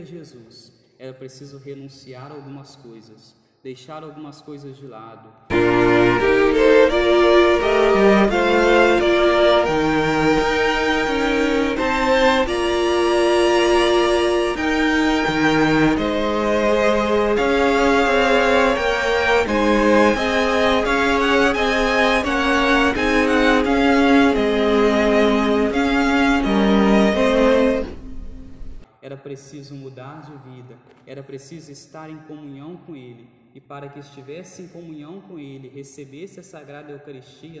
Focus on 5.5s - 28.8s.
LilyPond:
<<
  \new Staff \with { instrumentName = "violin" } { \time 4/4 \tempo 4 = 86 ais'4. c''8 d''4 dis''4 | f''4 d''4 g''2~ | g''4 a''4 ais''2~ | ais''4 g''2 dis''4~ |
dis''4 f''2 g''4 | gis''2 f''8 fis''8 gis''4 | fis''4 gis''8 fis''8 f''4 dis''4~ | dis''4 f''4 dis''2 | }
  \new Staff \with { instrumentName = "violin" } { \time 4/4 f'4 g'8 a'8 ais'2 | c''4 ais'2.~ | ais'4 c''4 d''2~ | d''4 ais'2 c''4~ |
c''4 cis''2. | c''4 dis''4 cis''4 dis''4 | cis''4 gis'2.~ | gis'2 ais'4 c''4 | }
  \new Staff \with { instrumentName = "viola" } { \time 4/4 d'4 dis'4 f'4 g'4 | f'2 dis'2~ | dis'2 f'2~ | f'4 dis'2. |
gis'2. ais'4 | dis'4 gis'2. | cis'4 dis'4 cis'4 c'4~ | c'4 cis'2 c'4 | }
  \new Staff \with { instrumentName = "cello" } { \time 4/4 ais,4 ais2 a8 g8 | a4 ais4 dis4 dis'4 | cis'4 c'4 ais2~ | ais4 dis'4 dis4 gis4~ |
gis4 cis'4 c'4 ais4 | gis4 c'4 cis'4 c'4 | ais4 c'4 cis'4 gis4~ | gis4 cis'4 g4 a4 | }
>>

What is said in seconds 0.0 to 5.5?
a Jesus era preciso renunciar a algumas coisas, deixar algumas coisas de lado,